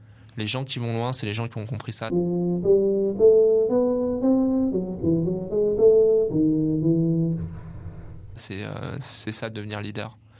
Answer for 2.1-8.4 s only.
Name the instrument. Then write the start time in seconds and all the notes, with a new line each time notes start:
tuba
2.10 F3
2.63 G3
3.17 A3
3.69 B3
4.21 C4
4.72 F#3
5.02 E3
5.24 F#3
5.50 G#3
5.77 A3
6.30 D#3
6.81 E3